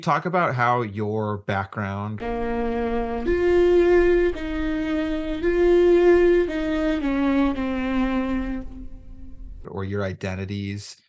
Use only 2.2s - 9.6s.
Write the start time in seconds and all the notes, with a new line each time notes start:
2.20 A#3
3.26 F4
4.35 D#4
5.41 F4
6.48 D#4
7.01 C#4
7.54 C4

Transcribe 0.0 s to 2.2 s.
talk about how your background